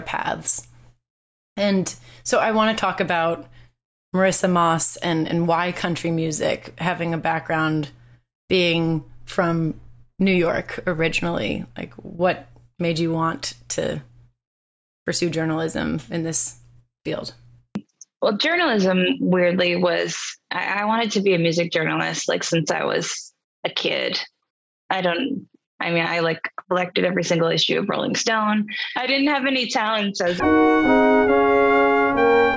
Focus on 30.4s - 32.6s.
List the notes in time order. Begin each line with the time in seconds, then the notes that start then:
30.40 D#4 F#4 A#4 F#5
30.83 C4 D#4 G#4
31.26 C#4 F5
32.13 A#3 A#4 G5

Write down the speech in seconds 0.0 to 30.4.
paths. And so I want to talk about Marissa Moss and, and why country music, having a background being from New York originally. Like, what made you want to pursue journalism in this field? Well, journalism weirdly was, I, I wanted to be a music journalist like since I was a kid. I don't, I mean, I like collected every single issue of Rolling Stone. I didn't have any talents as